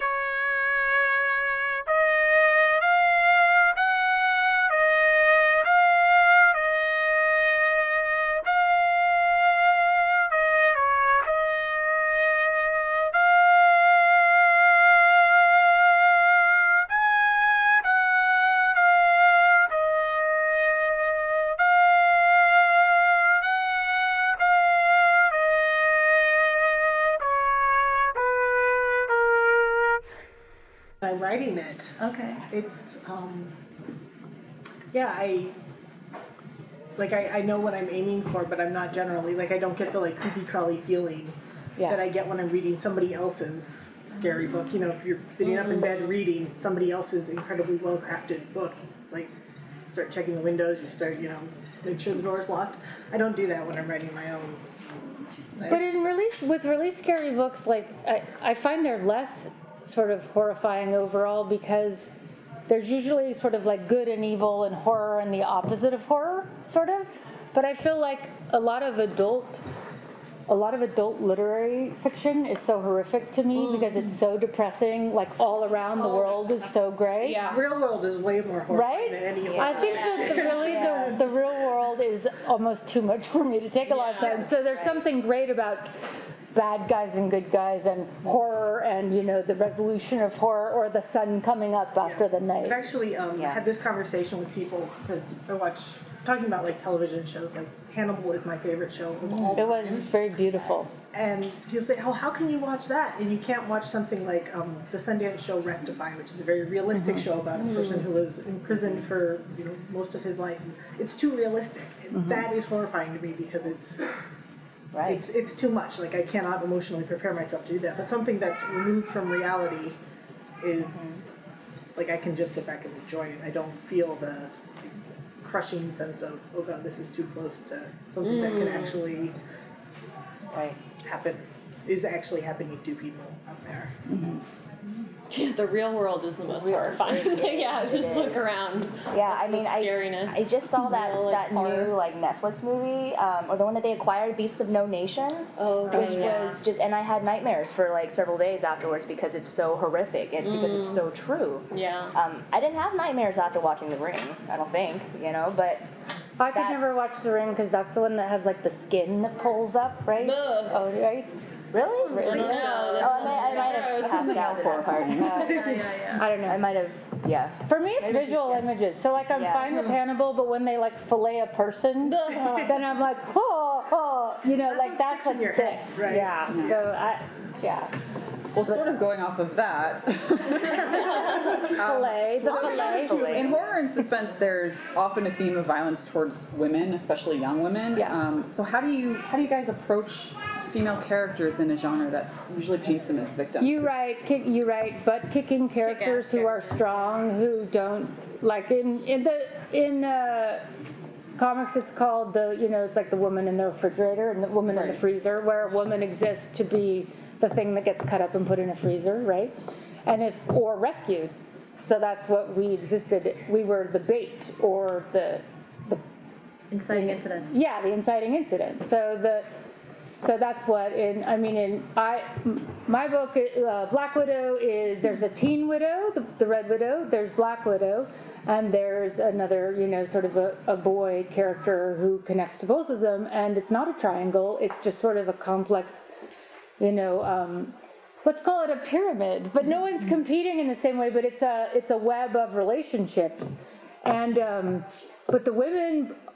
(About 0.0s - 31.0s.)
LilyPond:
\new Staff \with { instrumentName = "trumpet" } { \time 4/4 \tempo 4 = 64 cis''2 dis''4 f''4 | fis''4 dis''4 f''4 dis''4~ | dis''4 f''2 dis''8 cis''8 | dis''2 f''2~ |
f''2 gis''4 fis''4 | f''4 dis''2 f''4~ | f''4 fis''4 f''4 dis''4~ | dis''4 cis''4 b'4 ais'4 | }